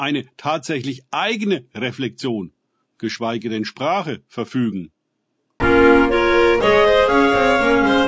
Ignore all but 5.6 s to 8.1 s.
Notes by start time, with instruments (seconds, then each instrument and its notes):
5.60 double bass A#3, clarinet C#4 A#4, violin F4
6.09 clarinet F4 C#5, violin A#4
6.60 double bass G#3, clarinet G#4 D#5, violin C#5
6.85 violin C5
7.07 double bass C#4, violin C#5, clarinet F5
7.34 double bass C4
7.59 double bass A#3, clarinet C#4
7.82 double bass G#3, violin C5